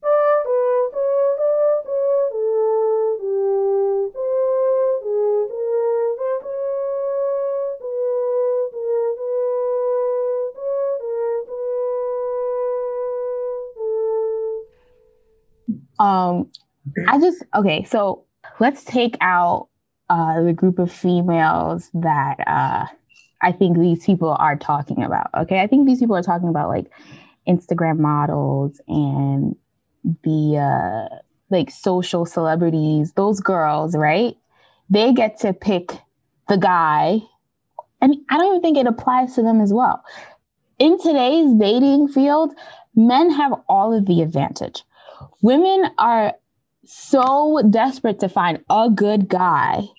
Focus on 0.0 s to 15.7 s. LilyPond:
\new Staff \with { instrumentName = "horn" } { \time 4/4 \tempo 4 = 131 d''4 b'4 cis''4 d''4 | cis''4 a'2 g'4~ | g'4 c''2 gis'4 | ais'4. c''8 cis''2~ |
cis''4 b'2 ais'4 | b'2. cis''4 | ais'4 b'2.~ | b'2 a'2 | }